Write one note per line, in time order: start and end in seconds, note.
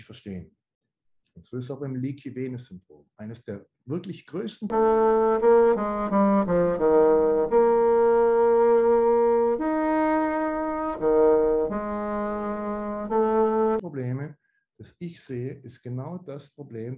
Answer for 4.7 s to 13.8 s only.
4.70 5.40 A3
5.40 5.75 A#3
5.75 6.10 G#3
6.10 6.45 G3
6.46 6.78 F3
6.78 7.47 D#3
7.50 9.58 A#3
9.58 10.97 D#4
10.99 11.69 D#3
11.69 13.08 G#3
13.09 13.79 A3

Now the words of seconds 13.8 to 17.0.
Probleme, das ich sehe, ist genau das Problem,